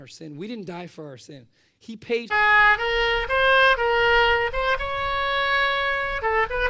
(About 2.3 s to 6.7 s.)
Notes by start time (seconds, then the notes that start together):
2.30 G#4
2.78 A#4
3.28 C5
3.77 A#4
4.52 C5
4.78 C#5
6.22 A4
6.50 B4